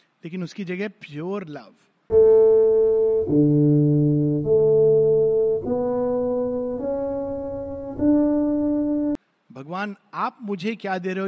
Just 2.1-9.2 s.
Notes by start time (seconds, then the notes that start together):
2.10 A3
3.28 D3
4.43 A3
5.65 B3
6.78 C#4
7.98 D4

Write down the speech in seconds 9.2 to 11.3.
भगवान, आप मुझे क्या दे रहे हो?